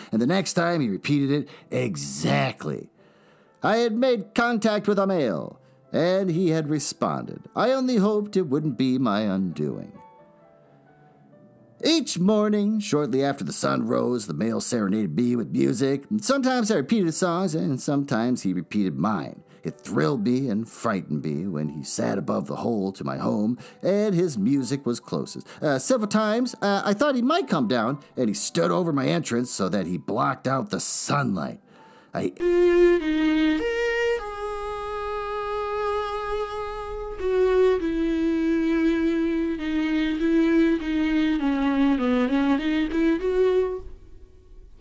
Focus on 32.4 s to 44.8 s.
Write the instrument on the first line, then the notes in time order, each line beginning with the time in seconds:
viola
32.40 F4
33.00 D#4
33.59 A#4
34.18 G#4
37.19 F#4
37.79 E4
39.58 D#4
40.19 E4
40.80 D#4
41.39 C#4
41.98 B3
42.28 C#4
42.58 D#4
42.92 E4
43.19 F#4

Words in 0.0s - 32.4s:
and the next time he repeated it exactly. I had made contact with a male, and he had responded. I only hoped it wouldn't be my undoing. Each morning, shortly after the sun rose, the male serenaded me with music. Sometimes I repeated his songs, and sometimes he repeated mine. It thrilled me and frightened me when he sat above the hole to my home, and his music was closest. Uh, several times, uh, I thought he might come down, and he stood over my entrance so that he blocked out the sunlight. I